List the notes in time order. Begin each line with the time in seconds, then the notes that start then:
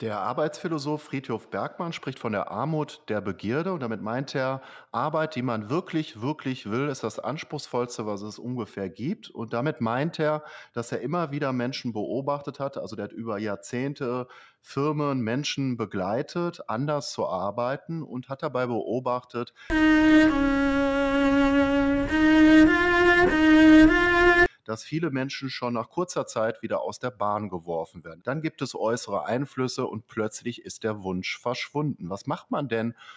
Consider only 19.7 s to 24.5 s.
19.70 D#4
20.29 C#4
22.09 D#4
22.66 F4
23.29 D#4
23.87 F4